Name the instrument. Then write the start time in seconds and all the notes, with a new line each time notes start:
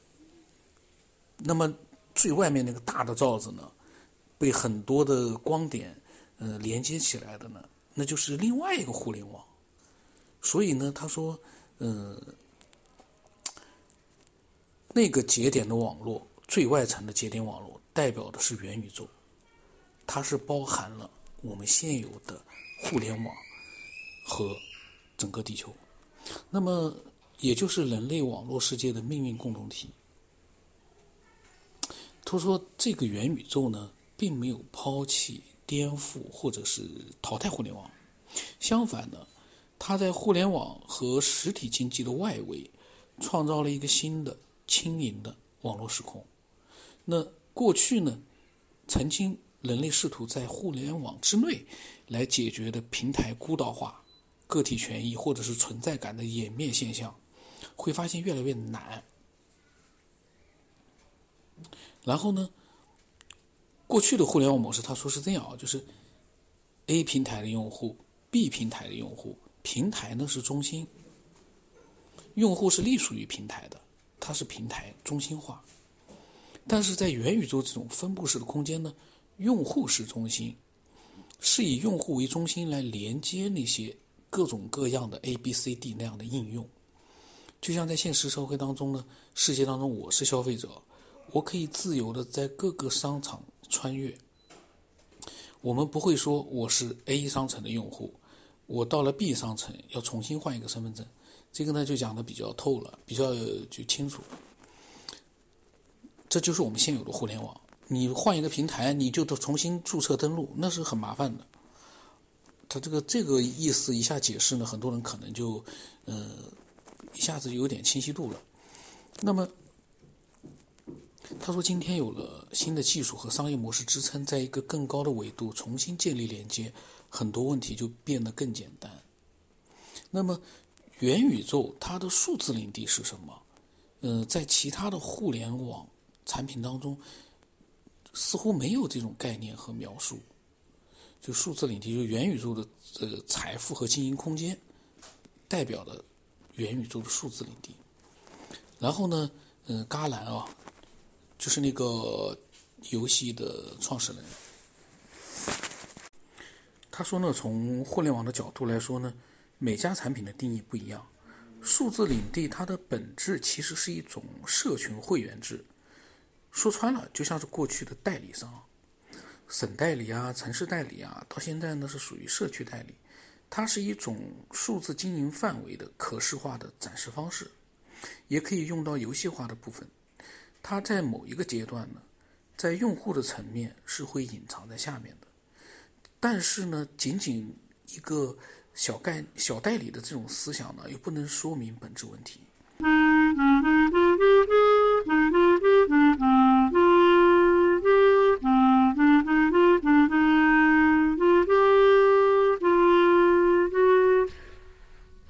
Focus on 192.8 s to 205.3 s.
clarinet
192.80 D#4
193.35 C#4
193.61 D#4
193.91 F4
194.17 G4
194.46 G#4
195.06 D#4
195.31 F4
195.60 G4
195.87 D4
196.17 C4
196.71 F4
197.81 G4
198.41 C4
198.95 D4
199.23 D#4
199.51 F4
199.82 D4
200.07 D#4
201.17 F4
201.46 G4
202.61 F4
203.70 F#4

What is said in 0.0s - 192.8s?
那么最外面那个大的罩子呢，被很多的光点呃连接起来的呢，那就是另外一个互联网。所以呢，他说，呃，那个节点的网络最外层的节点网络代表的是元宇宙。它是包含了我们现有的互联网和整个地球，那么也就是人类网络世界的命运共同体。他说：“这个元宇宙呢，并没有抛弃、颠覆或者是淘汰互联网，相反呢，它在互联网和实体经济的外围，创造了一个新的轻盈的网络时空。那过去呢，曾经。”人类试图在互联网之内来解决的平台孤岛化、个体权益或者是存在感的湮灭现象，会发现越来越难。然后呢，过去的互联网模式，他说是这样啊，就是 A 平台的用户、B 平台的用户，平台呢是中心，用户是隶属于平台的，它是平台中心化。但是在元宇宙这种分布式的空间呢？用户是中心，是以用户为中心来连接那些 各种各样的 A、B、C、D 那样的应用。就像在现实社会当中呢，世界当中我是消费者，我可以自由的在各个商场穿越。我们不会说我是 A 商城的用户，我到了 B 商城要重新换一个身份证。这个呢就讲的比较透了，比较就清楚。这就是我们现有的互联网。你换一个平台，你就得重新注册登录，那是很麻烦的。他这个这个意思一下解释呢，很多人可能就呃一下子有点清晰度了。那么他说，今天有了新的技术和商业模式支撑，在一个更高的维度重新建立连接，很多问题就变得更简单。那么元宇宙它的数字领地是什么？呃，在其他的互联网产品当中。似乎没有这种概念和描述，就数字领地，就元宇宙的这个财富和经营空间，代表的元宇宙的数字领地。然后呢，嗯，伽蓝啊，就是那个游戏的创始人，他说呢，从互联网的角度来说呢，每家产品的定义不一样。数字领地它的本质其实是一种社群会员制。说穿了，就像是过去的代理商，省代理啊、城市代理啊，到现在呢是属于社区代理。它是一种数字经营范围的可视化的展示方式，也可以用到游戏化的部分。它在某一个阶段呢，在用户的层面是会隐藏在下面的，但是呢，仅仅一个小概小代理的这种思想呢，又不能说明本质问题。